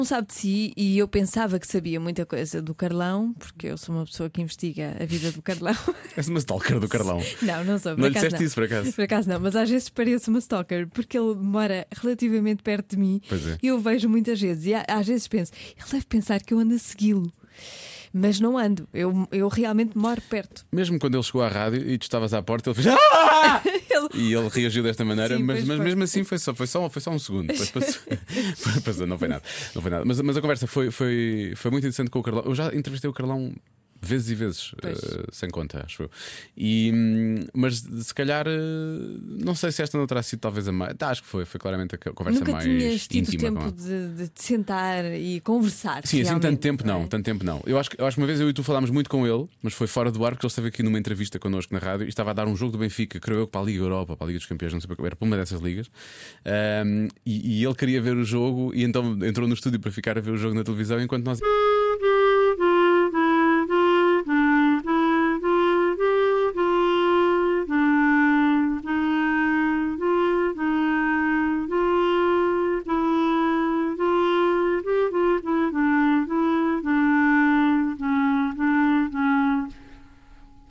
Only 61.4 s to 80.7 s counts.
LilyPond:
\new Staff \with { instrumentName = "clarinet" } { \time 4/4 \tempo 4 = 105 gis'4 g'4 f'4 e'4 | f'4 d'4 e'4 f'4 | g'4 f'2 d'4~ | d'4 dis'2 f'4 |
dis'2 f'2 | e'2 f'4. g'8 | f'8 e'8 d'4 e'4 d'4~ | d'4 cis'4 d'4 cis'4 | }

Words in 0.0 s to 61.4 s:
sabe de si e eu pensava que sabia muita coisa do Carlão, porque eu sou uma pessoa que investiga a vida do Carlão. És uma stalker do Carlão. Não, não sou. Não lhe disseste isso, por acaso? Por acaso não, mas às vezes pareço uma stalker, porque ele mora relativamente perto de mim Pois é. e eu vejo muitas vezes. E às vezes penso, ele deve pensar que eu ando a segui-lo. Mas não ando, eu, eu realmente moro perto. Mesmo quando ele chegou à rádio e tu estavas à porta, ele fez. "Ah!" Ele- E ele reagiu desta maneira, Sim, mas, mas mesmo assim foi só, foi só, foi só um segundo. Depois. Passou, não foi nada. Não foi nada. Mas, mas a conversa foi, foi, foi muito interessante com o Carlão. Eu já entrevistei o Carlão vezes e vezes, eh, sem conta, acho eu. E, hum, mas se calhar, eh, não sei se esta não terá sido talvez a mais. Tá, acho que foi, foi claramente a conversa Nunca mais tinhas tido íntima. tempo de, de te sentar e conversar. Sim, assim tanto tempo não, é? tanto tempo não. Eu acho, que, eu acho que uma vez eu e tu falámos muito com ele, mas foi fora do ar, porque ele esteve aqui numa entrevista connosco na rádio e estava a dar um jogo do Benfica, creio eu, para a Liga Europa, para a Liga dos Campeões, não sei para era para uma dessas ligas. Ahm, e, e ele queria ver o jogo e então entrou no estúdio para ficar a ver o jogo na televisão enquanto nós